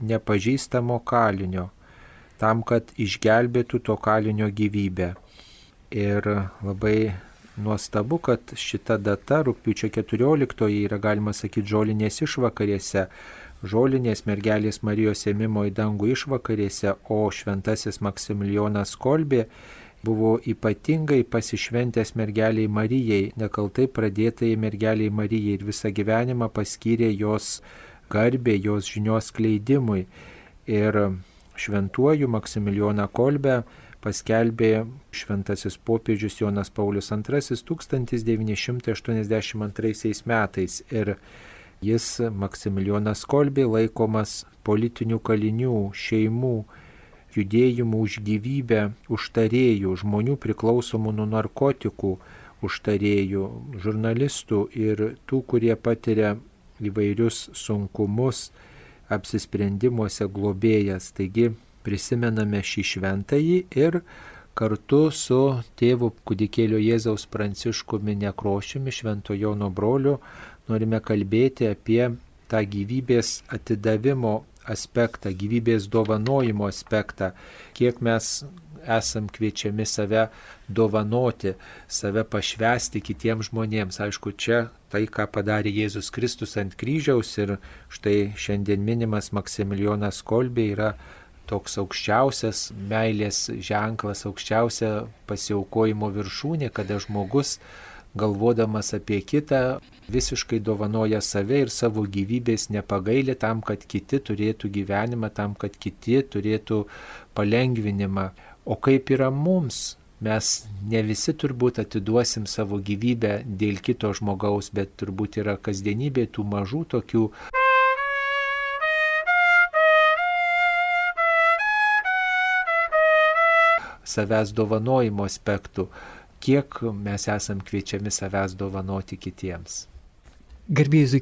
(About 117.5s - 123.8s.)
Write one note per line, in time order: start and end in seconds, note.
117.53 117.96 C5
117.96 118.80 C#5
118.80 119.24 D#5
119.25 119.70 F5
119.73 120.16 D#5
120.16 121.15 F5
121.16 121.58 E5
121.58 122.02 G#5
122.04 122.66 F#5
122.66 122.88 E5
122.91 123.34 D#5
123.34 123.78 E5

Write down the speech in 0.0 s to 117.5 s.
nepažįstamo kalinio tam, kad išgelbėtų to kalinio gyvybę. Ir labai nuostabu, kad šita data, rūpiučio 14, yra galima sakyti žolinės išvakarėse, žolinės mergelės Marijos ėmimo į dangų išvakarėse, o šventasis Maksimilijonas Kolbė buvo ypatingai pasišventęs mergeliai Marijai, nekaltai pradėtai mergeliai Marijai ir visą gyvenimą paskyrė jos garbė, jos žinios kleidimui. Ir šventuoju Maksimilijoną Kolbę paskelbė šventasis popiežius Jonas Paulius II 1982 metais ir jis Maksimilijonas Kolbė laikomas politinių kalinių, šeimų, judėjimų už gyvybę, užtarėjų, žmonių priklausomų nuo narkotikų, užtarėjų, žurnalistų ir tų, kurie patiria įvairius sunkumus, apsisprendimuose globėjas. Taigi prisimename šį šventąjį ir kartu su tėvu kudikėlio Jėzaus Pranciškumi Nekrošiumi, Švento Jono broliu, norime kalbėti apie tą gyvybės atidavimo aspektą, gyvybės dovanojimo aspektą, kiek mes esam kviečiami save dovanoti, save pašvesti kitiems žmonėms. Aišku, čia tai, ką padarė Jėzus Kristus ant kryžiaus ir štai šiandien minimas Maksimilijonas Kolbė yra toks aukščiausias meilės ženklas, aukščiausia pasiaukojimo viršūnė, kada žmogus galvodamas apie kitą, visiškai dovanoja save ir savo gyvybės nepagailė tam, kad kiti turėtų gyvenimą, tam, kad kiti turėtų palengvinimą. O kaip yra mums? Mes ne visi turbūt atiduosim savo gyvybę dėl kito žmogaus, bet turbūt yra kasdienybė tų mažų tokių